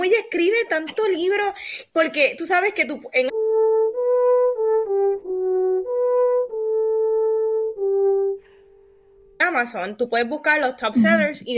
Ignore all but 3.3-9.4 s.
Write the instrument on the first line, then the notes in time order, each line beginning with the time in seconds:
horn
3.30 A4
3.93 B4
4.55 A4
4.86 G4
5.24 F#4
5.84 B4
6.49 A4
7.76 G4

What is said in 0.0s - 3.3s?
ella escribe tanto libro? Porque tú sabes que tú, en